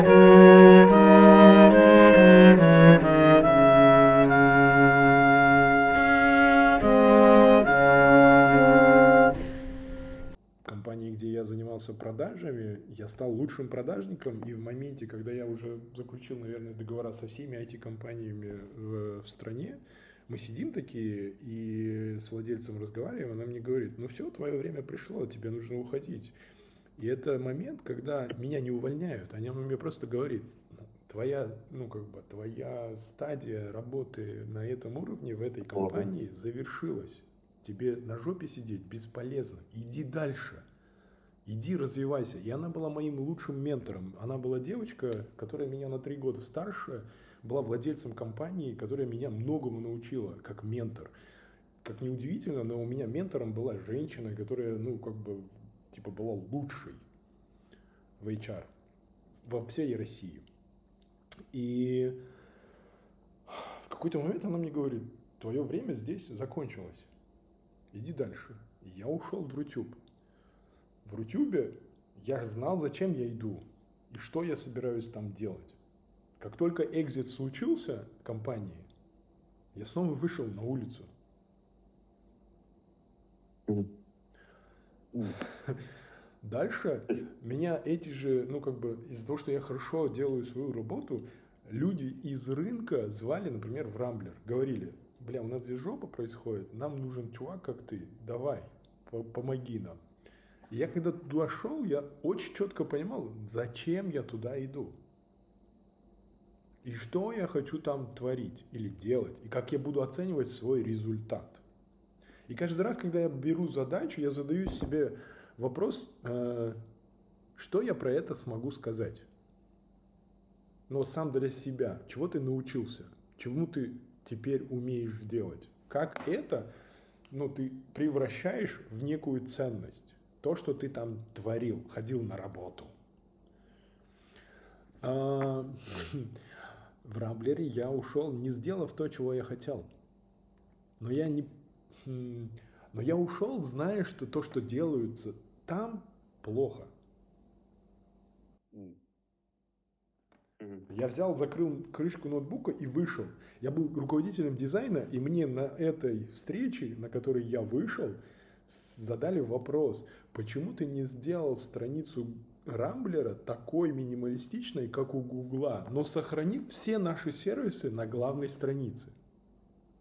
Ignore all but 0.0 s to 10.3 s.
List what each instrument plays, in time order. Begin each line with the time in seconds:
0.00 cello F#3, horn F#4, saxophone A#4, clarinet C#5
0.88 cello G3, horn D#4, clarinet D#5
1.70 cello G#3, saxophone G#4, clarinet C5
2.15 cello F#3
2.56 cello E3, horn C#4, clarinet C#5
3.01 cello D#3, clarinet D#5
3.42 cello C#3, clarinet E5
4.28 clarinet F5
5.95 cello C#4
6.80 cello G#3, horn C4, clarinet D#5
7.64 cello C#3, horn C#4, clarinet F5
8.51 horn C4